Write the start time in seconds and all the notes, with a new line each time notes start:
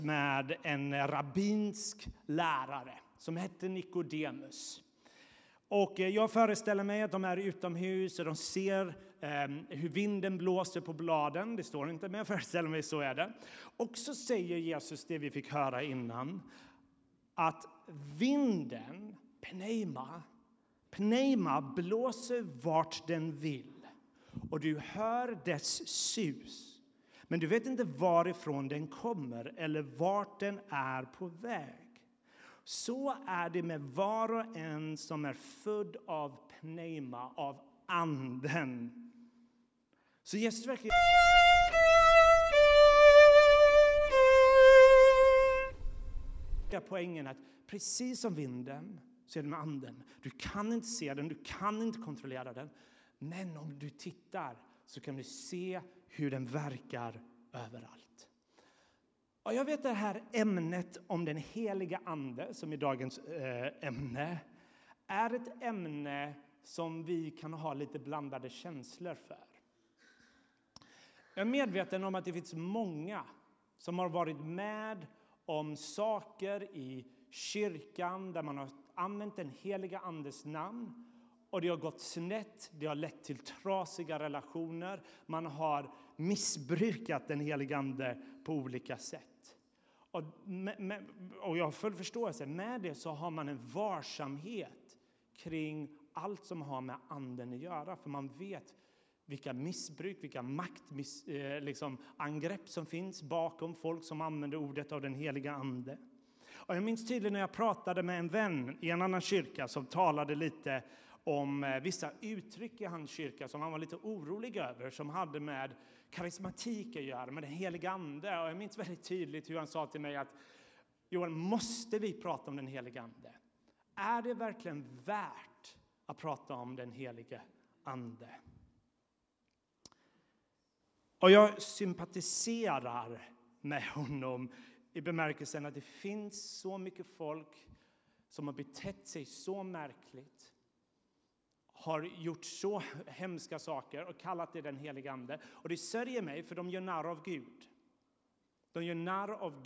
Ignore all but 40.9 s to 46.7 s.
40.90 F5
41.72 E5
42.51 D5
44.10 C5